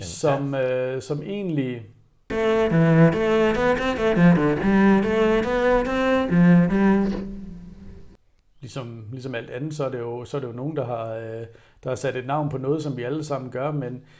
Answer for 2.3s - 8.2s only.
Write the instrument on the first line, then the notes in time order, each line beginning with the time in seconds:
cello
2.30 A3
2.71 E3
3.13 A3
3.55 B3
3.78 C4
3.97 A3
4.16 F3
4.36 D3
4.62 G3
5.03 A3
5.43 B3
5.86 C4
6.29 F3
6.68 G3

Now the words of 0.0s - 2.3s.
Som, ja. uh, som egentlig